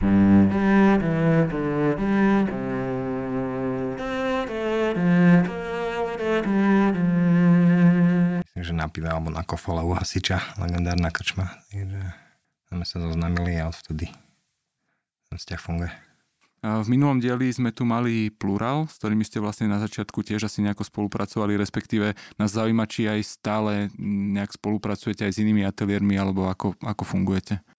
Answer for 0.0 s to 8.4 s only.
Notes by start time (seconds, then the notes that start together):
0.01 G2
0.50 G3
1.01 E3
1.51 D3
1.97 G3
2.50 C3
3.98 C4
4.47 A3
4.95 F3
5.46 A#3
6.18 A3
6.45 G3
6.93 F3